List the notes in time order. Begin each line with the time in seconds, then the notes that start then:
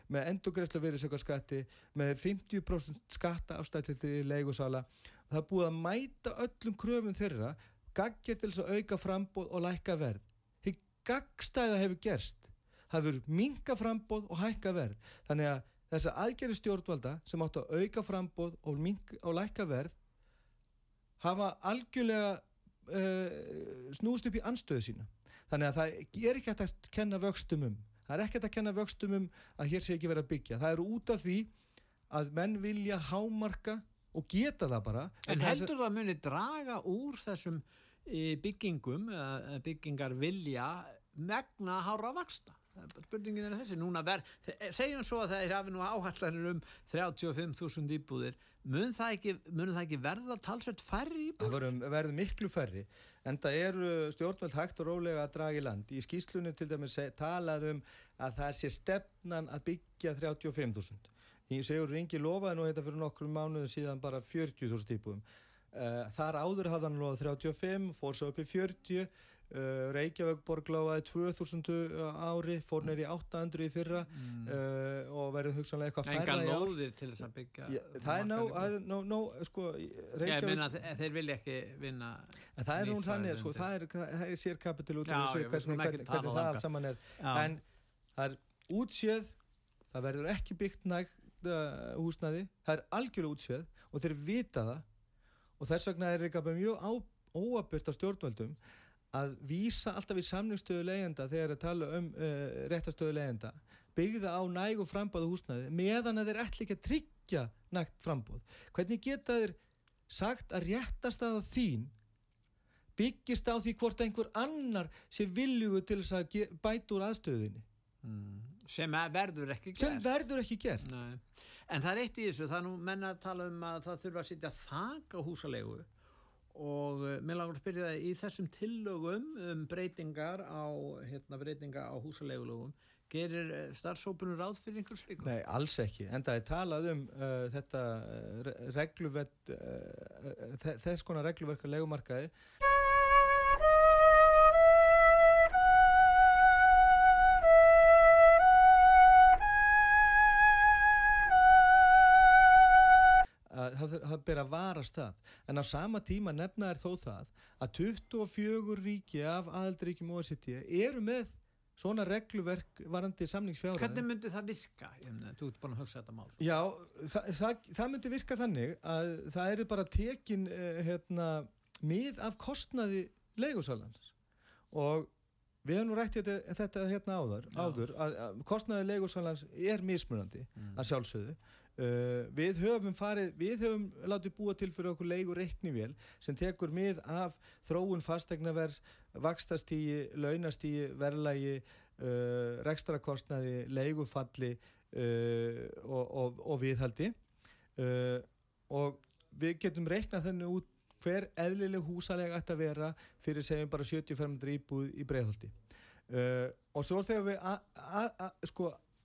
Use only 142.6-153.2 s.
142.61 C#5
143.59 D#5
144.51 E5
145.51 F#5
147.41 E5
148.38 F#5
149.39 G#5
151.28 F#5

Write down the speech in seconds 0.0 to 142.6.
með endugreifsla veriðsökarskatti með 50% skatta afstættilti í leigusala. Það er búið að mæta öllum kröfum þeirra gaggjert til þess að auka frambóð og læka verð. Því gaggstæða hefur gerst. Hafur minga frambóð og hækka verð. Þannig að þess að aðgerri stjórnvalda sem áttu að auka frambóð og, og lækka verð hafa algjörlega uh, snúst upp í anstöðu sína. Þannig að það er ekki að kenna vöxtum um. Það er ekki að kenna vöxtum um að hér sé ekki verið að byggja. Það eru út af því að menn vilja hámarka og geta það bara. En heldur það að muni draga úr þessum e, byggingum byggingar vilja megna hára vaksta spurningin er þessi, núna verð segjum svo að það er hafi nú áhallanir um 35.000 íbúðir mun það ekki, mun það ekki verða talsveit færri íbúðir? Það verður miklu færri en það eru stjórnveld hægt og rólega að draga í land í skýslunum til dæmis talað um að það sé stefnan að byggja 35.000 Ég segur Ringi lofaði nú þetta fyrir nokkrum mánuðu síðan bara 40.000 íbúðum. Uh, þar áður hafði hann lofað 35, fór svo upp í 40, uh, Reykjavík borg lofaði 2000 ári, fór neyri 800 í fyrra mm. uh, og verður hugsanlega eitthvað færra. Enga lóðir til þess að byggja. Ja, það er ná, ná, ná, sko, Reykjavík... Meina þeir vilja ekki vinna... En það er nú þannig, sko, það er, það er sérkapital út af þessu, hvernig, það allt saman er. Já. En það er útséð, það verður ekki byggt nægt húsnaði það er algjörlega útsveð og þeir vita það og þess vegna er þetta mjög óabyrt á stjórnvöldum að vísa alltaf í samningsstöðu leiðenda þegar að tala um uh, réttastöðu leiðenda byggða á nægu frambáðu húsnaði meðan að þeir ætla ekki að tryggja nægt frambóð. Hvernig geta þeir sagt að réttastaða þín byggist á því hvort einhver annar sé viljugu til þess að bæta úr aðstöðinni? Mm. Sem verður ekki gert. Sem verður ekki gert. Nei. En það er eitt í þessu, það er nú menna að tala um að það þurfa að sitja þak á húsalegu og uh, mér langar að spyrja það í þessum tillögum um breytingar á, hérna, breytinga á húsalegulögum gerir uh, starfsópunur ráð fyrir einhvers líka? Nei, alls ekki. En það er talað um uh, þetta regluvett, uh, þess konar regluverka legumarkaði